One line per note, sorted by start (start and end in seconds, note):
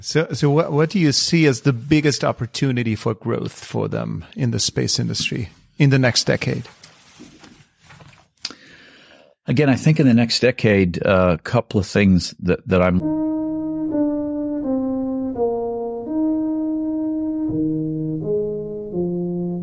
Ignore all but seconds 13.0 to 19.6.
13.00 13.89 D#4
13.91 14.62 D4
14.63 15.34 C4
15.34 16.06 A#3
16.06 17.48 D#4
17.49 18.20 D#3
18.22 18.92 G#3
18.92 19.62 F3